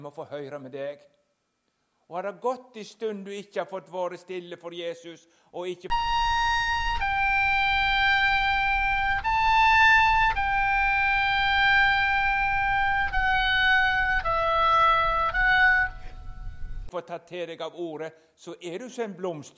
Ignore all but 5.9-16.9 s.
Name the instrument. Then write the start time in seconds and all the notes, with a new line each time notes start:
oboe
5.90 A#5
7.00 G5
9.24 A5
10.35 G5
13.12 F#5
14.23 E5
15.32 F#5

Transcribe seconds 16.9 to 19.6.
fått tatt til deg av ordet, så er du som en blomst